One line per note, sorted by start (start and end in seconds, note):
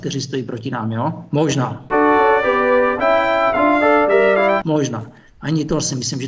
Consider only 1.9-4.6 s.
1.90 2.17 D4
1.90 2.43 F#4
1.90 2.43 A4
1.90 3.00 D5
2.17 2.44 C#4
2.43 2.98 B3
2.43 2.97 G4
2.43 2.97 B4
2.98 3.52 C#4
2.98 3.54 E4
2.98 3.80 E5
2.98 3.53 G5
3.53 4.06 D4
3.53 3.81 F4
3.53 4.07 F5
3.80 4.08 A4
3.80 4.62 D5
4.06 4.61 G3
4.06 4.36 A#4
4.06 4.36 E5
4.36 4.62 E4
4.36 4.48 F5
4.48 4.62 G5